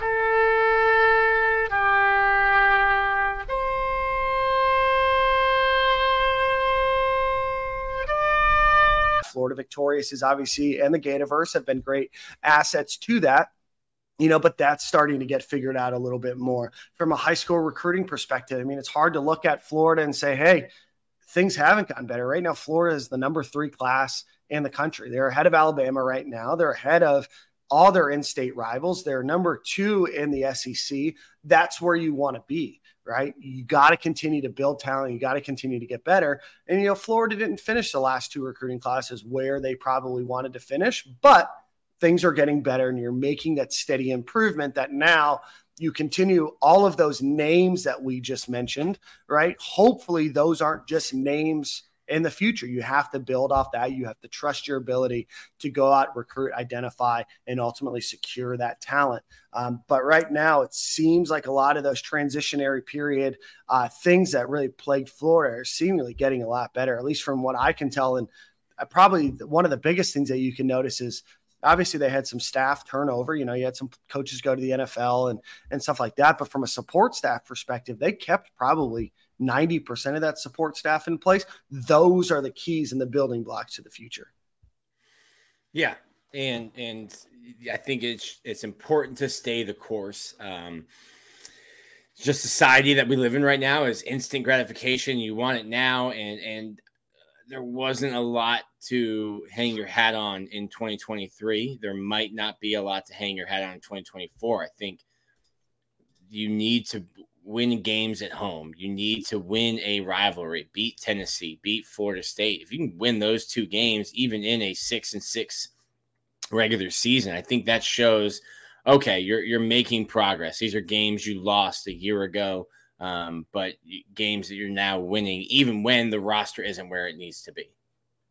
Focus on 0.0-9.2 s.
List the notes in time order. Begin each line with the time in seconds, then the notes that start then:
0.00 A4
1.69 G4
3.48 C5
8.07 D5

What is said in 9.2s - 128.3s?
Florida Victorious is obviously, and the Gataverse have been great assets to that you know, but that's starting to get figured out a little bit more from a high school recruiting perspective. I mean, it's hard to look at Florida and say, hey, things haven't gotten better. Right now, Florida is the number three class in the country. They're ahead of Alabama right now. They're ahead of all their in-state rivals. They're number two in the SEC. That's where you want to be, right? You got to continue to build talent. You got to continue to get better. And you know, Florida didn't finish the last two recruiting classes where they probably wanted to finish, but things are getting better, and you're making that steady improvement. That now you continue all of those names that we just mentioned, right? Hopefully, those aren't just names in the future. You have to build off that. You have to trust your ability to go out, recruit, identify, and ultimately secure that talent. Um, but right now, it seems like a lot of those transitionary period uh, things that really plagued Florida are seemingly getting a lot better, at least from what I can tell. And uh, probably one of the biggest things that you can notice is obviously they had some staff turnover. You know, you had some coaches go to the NFL and and stuff like that. But from a support staff perspective, they kept probably– 90% of that support staff in place, those are the keys and the building blocks to the future. Yeah. And and I think it's it's important to stay the course. Um just society that we live in right now is instant gratification. You want it now and and there wasn't a lot to hang your hat on in 2023. There might not be a lot to hang your hat on in 2024. I think you need to win games at home. You need to win a rivalry, beat Tennessee, beat Florida State. If you can win those two games, even in a six and six regular season, I think that shows okay, you're you're making progress. These are games you lost a year ago, um, but games that you're now winning, even when the roster isn't where it needs to be.